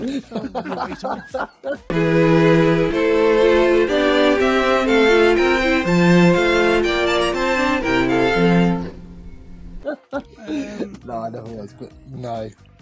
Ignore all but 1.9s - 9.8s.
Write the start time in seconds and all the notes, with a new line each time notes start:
1.90 E3 E4 G#4 B4
2.91 A3 A4 C5
3.41 F4
3.86 B3 D4 G4 D5
4.38 C4 E5
4.85 A3 A4 F5
5.08 F4
5.35 C4 A#4 G5
5.59 E4 C5
5.84 F3 F4 A5
6.32 A3 F5
6.83 A#3 D5 G5
7.06 A5
7.21 A#5
7.33 C4 C5 A5
7.56 D4
7.81 C3 E4 A#4 G5
8.08 A4 F5
8.34 F3 C4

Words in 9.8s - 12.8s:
Um, No, I never was, but no,